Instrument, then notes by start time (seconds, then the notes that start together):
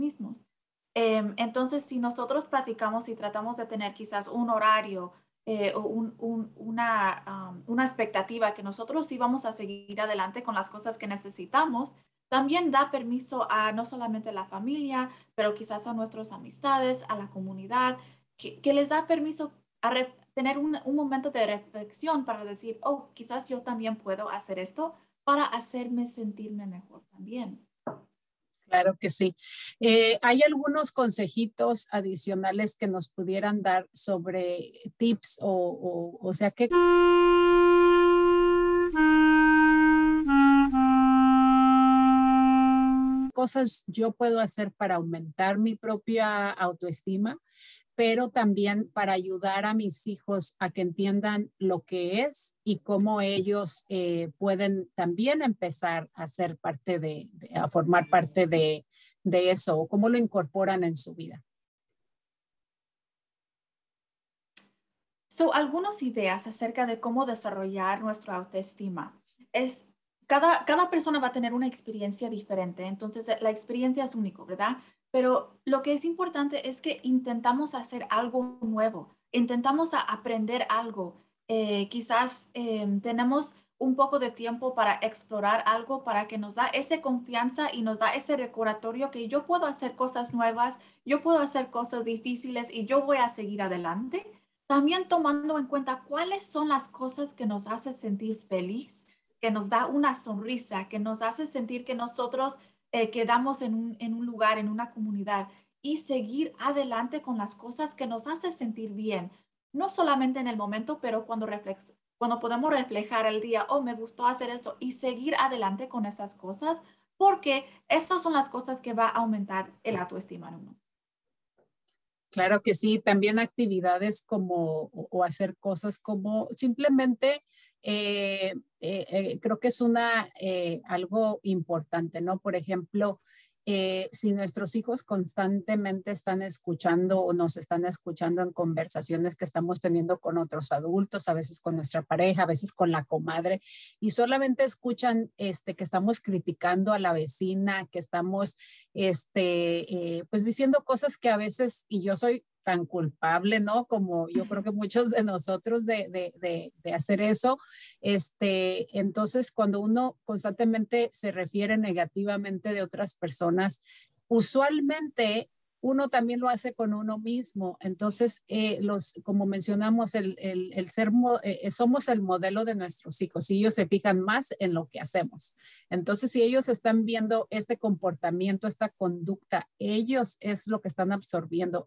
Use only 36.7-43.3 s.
clarinet
36.70 F4
38.92 D#4
40.24 C#4
40.69 C4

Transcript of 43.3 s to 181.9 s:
cosas yo puedo hacer para aumentar mi propia autoestima, pero también para ayudar a mis hijos a que entiendan lo que es y cómo ellos eh, pueden también empezar a ser parte de, a formar parte de, de eso o cómo lo incorporan en su vida? So, algunas ideas acerca de cómo desarrollar nuestra autoestima. Es, cada, cada persona va a tener una experiencia diferente, entonces la experiencia es único, ¿verdad? Pero lo que es importante es que intentamos hacer algo nuevo, intentamos aprender algo. Eh, quizás em, tenemos un poco de tiempo para explorar algo para que nos da esa confianza y nos da ese recordatorio que yo puedo hacer cosas nuevas, yo puedo hacer cosas difíciles y yo voy a seguir adelante también tomando en cuenta cuáles son las cosas que nos hace sentir feliz, que nos da una sonrisa, que nos hace sentir que nosotros eh, quedamos en un, lugar, en una comunidad y seguir adelante con las cosas que nos hace sentir bien, no solamente en el momento, pero cuando, cuando podemos reflejar el día, oh, me gustó hacer esto y seguir adelante con esas cosas, porque esas son las cosas que va a aumentar el autoestima en uno. Claro que sí, también actividades como o, hacer cosas como simplemente eh, eh, eh, creo que es una algo importante, ¿no? Por ejemplo, eh, si nuestros hijos constantemente están escuchando o nos están escuchando en conversaciones que estamos teniendo con otros adultos, a veces con nuestra pareja, a veces con la comadre, y solamente escuchan este, que estamos criticando a la vecina, que estamos este, eh, pues diciendo cosas que a veces, y yo soy tan culpable, ¿no? Como yo creo que muchos de nosotros de, de, de, hacer eso. Este, entonces, cuando uno constantemente se refiere negativamente de otras personas, usualmente uno también lo hace con uno mismo. Entonces, eh, los, como mencionamos, el, el, ser, eh, somos el modelo de nuestros hijos y ellos se fijan más en lo que hacemos. Entonces, si ellos están viendo este comportamiento, esta conducta, ellos es lo que están absorbiendo,